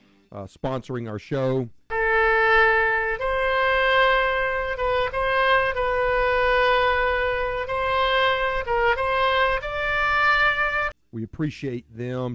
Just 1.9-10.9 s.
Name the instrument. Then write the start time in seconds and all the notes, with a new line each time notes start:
oboe
1.90 A4
3.19 C5
4.77 B4
5.12 C5
5.75 B4
7.67 C5
8.66 A#4
8.96 C5
9.62 D5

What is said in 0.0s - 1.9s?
uh, sponsoring our show.